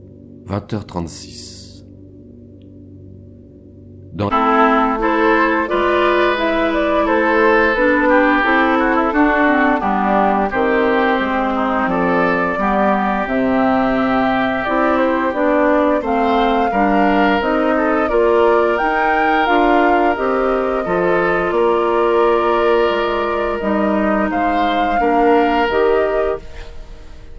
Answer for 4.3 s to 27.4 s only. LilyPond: <<
  \new Staff \with { instrumentName = "flute" } { \time 4/4 \tempo 4 = 87 a'4 c''4 d''4 e''8 d''8 | c''4 b'4 a'2 | g'4 c''2 d''4~ | d''4 e''2 d''8 c''8 |
d''4 f''2 dis''4 | d''4 g''4 f''4 dis''4~ | dis''4 d''2. | dis''4 f''2 dis''4 | }
  \new Staff \with { instrumentName = "oboe" } { \time 4/4 e'4 a'4 b'2 | a'4. g'4 fis'16 e'16 fis'4 | d'4 g'4. dis'8 a'4 | g'1~ |
g'4 c''4 ais'4. a'8 | ais'1 | a'4 ais'2.~ | ais'4 c''4 ais'2 | }
  \new Staff \with { instrumentName = "clarinet" } { \time 4/4 c'4 e'4 f'4 e'4~ | e'4 d'4 e'4 d'8 c'8 | b4 c'2. | b4 c'2 e'4 |
d'4 c'4 d'4 dis'4 | f'4 dis'4 f'4 g'4 | f'1 | dis'2 d'4 g'4 | }
  \new Staff \with { instrumentName = "bassoon" } { \time 4/4 a2 gis2 | a4 b4 c'4 d'4 | g4 dis4 gis4 f4 | g4 c2 c'4 |
b4 a4 g4 c'4 | ais4 dis'4 d'4 c'4 | f4 ais2 gis4 | g4 gis4 ais4 dis4 | }
>>